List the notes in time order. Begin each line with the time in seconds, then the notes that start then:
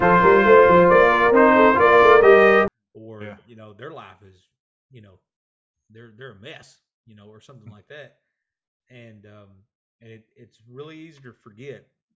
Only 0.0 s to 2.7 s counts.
0.00 F3 F4 A4 C5
0.21 G3 A#4
0.44 A3 C5
0.68 F3
0.89 A#3 D5
1.08 A#4
1.31 C4 D#4 C5
1.55 A4
1.74 A#3 F4 A#4 D5
2.02 A3
2.21 G3 G4 D#5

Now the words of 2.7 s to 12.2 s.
or yeah. you know, their life is, you know, they're they're a mess, you know, or something hmm. like that. And um, and it, it's really easy to forget